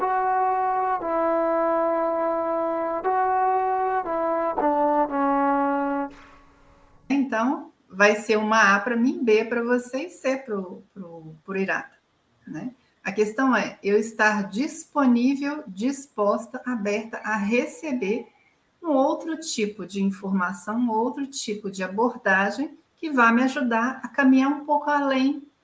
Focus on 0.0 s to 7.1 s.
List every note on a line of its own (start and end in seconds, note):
0.00 1.00 F#4
1.00 3.03 E4
3.03 4.04 F#4
4.04 4.55 E4
4.59 5.08 D4
5.08 6.10 C#4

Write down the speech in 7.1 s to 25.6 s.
Então, vai ser uma A para mim, B para você e C para o Irata. Né? A questão é eu estar disponível, disposta, aberta a receber um outro tipo de informação, um outro tipo de abordagem que vai me ajudar a caminhar um pouco além